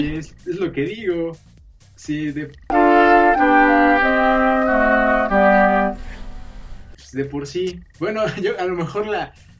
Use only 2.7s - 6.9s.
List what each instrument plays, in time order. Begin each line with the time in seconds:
2.70 bassoon D4, clarinet F4, oboe A4, flute F5
3.34 bassoon B3, clarinet D4, oboe G4, flute G5
3.67 flute F5
4.01 bassoon C4, clarinet C4, flute D#5
4.66 clarinet A3, oboe F#4
5.29 bassoon G3, clarinet B3, oboe G4, flute D5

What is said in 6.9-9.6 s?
de por sí. Bueno, yo a lo mejor la,